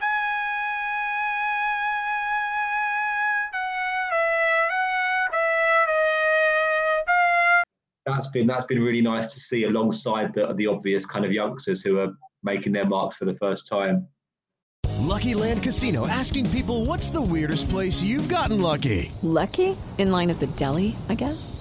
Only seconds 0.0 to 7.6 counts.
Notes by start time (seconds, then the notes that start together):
0.00 G#5
3.52 F#5
4.10 E5
4.69 F#5
5.31 E5
5.86 D#5
7.07 F5